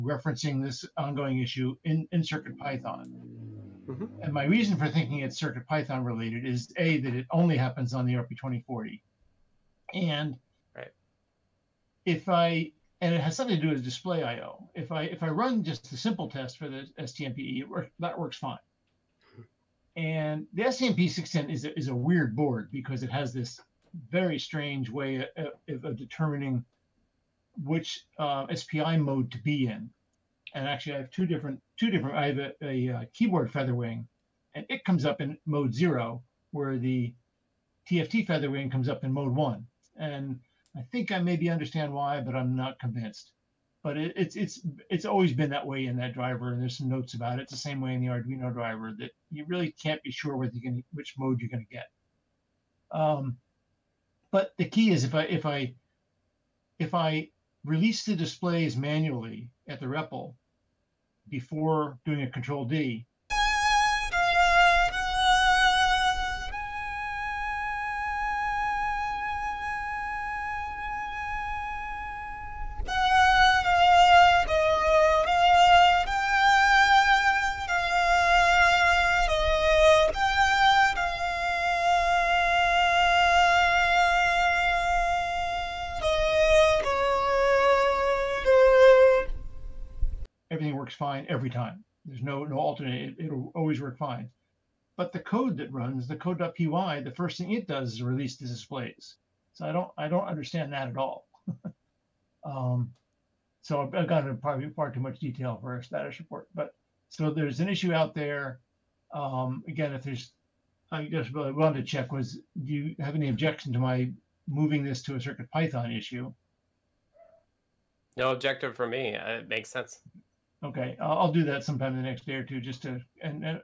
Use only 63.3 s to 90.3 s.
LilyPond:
\new Staff \with { instrumentName = "violin" } { \time 4/4 \tempo 4 = 74 gis''4 f''4 fis''2 | gis''1~ | gis''2.~ gis''8. fis''16~ | fis''8. f''4 dis''4 f''4 g''16~ |
g''4.~ g''16 f''2 dis''16~ | dis''8. g''4 f''2~ f''16~ | f''1 | dis''4 cis''2 c''4 | }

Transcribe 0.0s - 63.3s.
referencing this ongoing issue in, in Circuit Python. Mhm. And my reason for thinking it's Circuit Python related is a that it only happens on the RP2040, and Right. if I and it has something to do with displayio. If I if I run just the simple test for the STMPE, it work, that works fine. And the STMPE610 is a, is a weird board because it has this very strange way of, of, determining which uh, SPI mode to be in. And actually, I have two different two different. I have a, a, uh keyboard Featherwing, and it comes up in mode zero, where the TFT Featherwing comes up in mode one. And I think I maybe understand why, but I'm not convinced. But it, it's it's it's always been that way in that driver, and there's some notes about it. It's the same way in the Arduino driver that you really can't be sure whether you're going which mode you're going to get. Um, but the key is if I if I if I release the displays manually at the REPL before doing a control D,